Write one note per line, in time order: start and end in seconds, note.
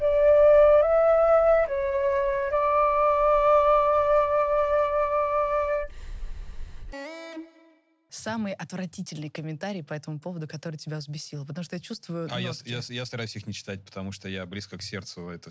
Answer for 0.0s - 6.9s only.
0.00 0.82 D5
0.82 1.66 E5
1.67 2.51 C#5
2.51 5.89 D5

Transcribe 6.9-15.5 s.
самый отвратительный комментарий по этому поводу, который тебя взбесил? Потому что я чувствую... А я, я, я стараюсь их не читать, потому что я близко к сердцу это